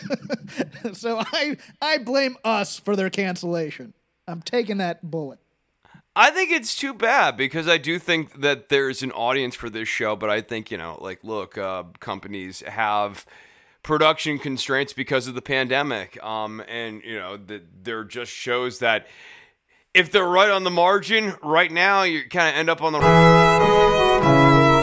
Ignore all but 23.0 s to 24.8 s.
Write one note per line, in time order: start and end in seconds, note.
23.00 23.60 E3
23.00 23.92 G#4
23.00 24.53 B4
23.00 23.59 E5
23.59 24.22 G#3
23.59 24.20 D#5
23.94 24.20 F#4
24.20 24.82 C#3
24.20 24.81 E4
24.20 24.82 E5
24.53 24.82 A#4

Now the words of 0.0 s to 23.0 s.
so I I blame us for their cancellation. I'm taking that bullet. I think it's too bad because I do think that there's an audience for this show, but I think, you know, like, look, uh, companies have production constraints because of the pandemic. Um, and, you know, the, they're just shows that if they're right on the margin right now, you kind of end up on the